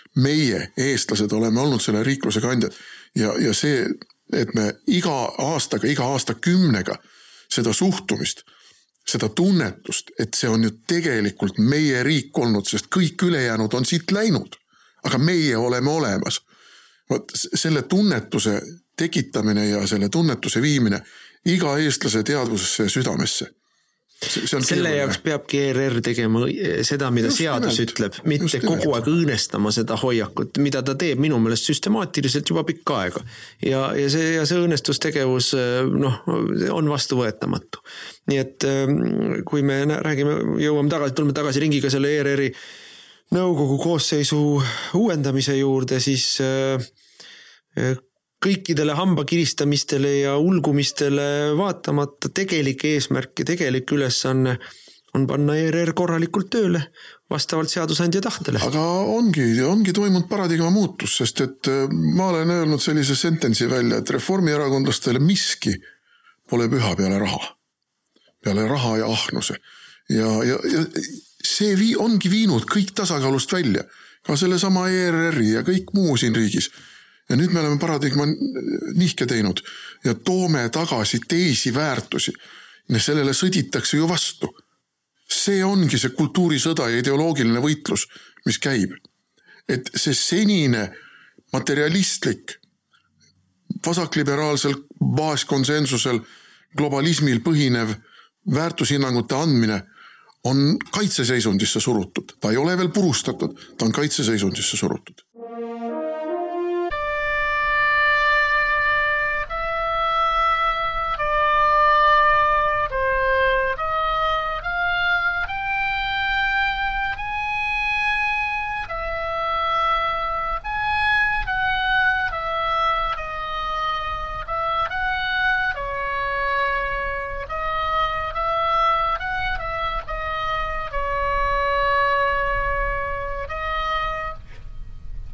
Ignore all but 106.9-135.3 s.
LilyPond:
\new Staff \with { instrumentName = "oboe" } { \time 4/4 \tempo 4 = 70 d''2. e''4~ | e''4 d''2 c''4 | dis''4 f''4 g''2 | gis''2 e''2 |
gis''4 fis''4 e''4 dis''4~ | dis''8 e''8 fis''4 cis''2 | dis''4 e''4 fis''8 e''8 dis''4 | cis''2. dis''4 | }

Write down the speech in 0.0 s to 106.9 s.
meie, eestlased, oleme olnud selle riikluse kandjad. Ja, ja see, et me iga aastaga, iga aastakümnega seda suhtumist, seda tunnetust, et see on ju tegelikult meie riik olnud, sest kõik ülejäänud on siit läinud aga meie oleme olemas. vot selle tunnetuse tekitamine ja selle tunnetuse viimine iga eestlase teadvusesse ja südamesse selle jaoks peabki ERR tegema seda, mida just seadus nimelt, ütleb, mitte kogu aeg õõnestama seda hoiakut, mida ta teeb minu meelest süstemaatiliselt juba pikka aega. ja, ja see, ja see õõnestustegevus noh, on vastuvõetamatu. nii et kui me räägime, jõuame tagasi, tuleme tagasi ringiga selle ERR-i nõukogu koosseisu uuendamise juurde, siis äh, kõikidele hambakiristamistele ja ulgumistele vaatamata tegelik eesmärk ja tegelik ülesanne on panna ERR korralikult tööle vastavalt seadusandja tahtele. aga ongi, ongi toimunud paradigma muutus, sest et äh, ma olen öelnud sellise sentence'i välja, et reformierakondlastele miski pole püha peale raha. peale raha ja ahnuse ja, ja, ja see vii-, ongi viinud kõik tasakaalust välja. ka sellesama ERR-i ja kõik muu siin riigis. Ja nüüd me oleme paradigma nihke teinud ja toome tagasi teisi väärtusi. sellele sõditakse ju vastu. see ongi see kultuurisõda ja ideoloogiline võitlus, mis käib. et see senine materialistlik, vasakliberaalsel baaskonsensusel, globalismil põhinev väärtushinnangute andmine on kaitseseisundisse surutud, ta ei ole veel purustatud, ta on kaitseseisundisse surutud.